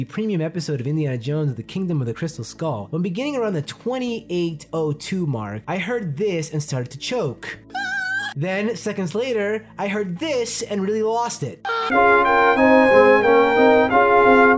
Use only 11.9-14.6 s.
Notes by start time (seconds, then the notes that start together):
11.90 C#4 F4 G#4 F5
12.24 A#4 G5
12.55 C4 D#4 C5 G#5
12.89 G#3 C4
13.21 A#3 C#4 A#4 G5
13.55 C4 D#4
13.89 C#4 F4 G#4 F5
14.25 C4